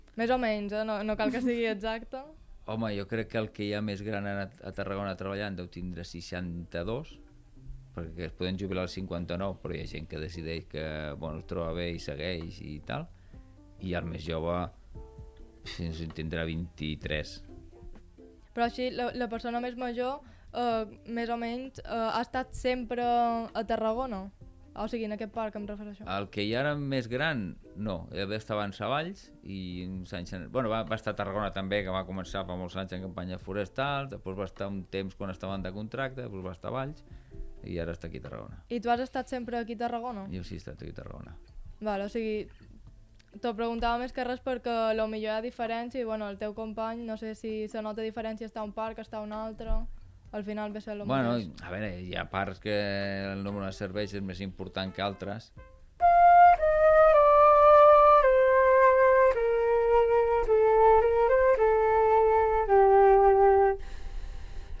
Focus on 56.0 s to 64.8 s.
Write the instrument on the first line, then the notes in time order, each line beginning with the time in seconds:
flute
56.00 F5
56.58 D#5
57.13 D5
58.22 C5
59.34 A#4
60.47 A4
61.01 A#4
61.28 C5
61.57 A4
62.67 G4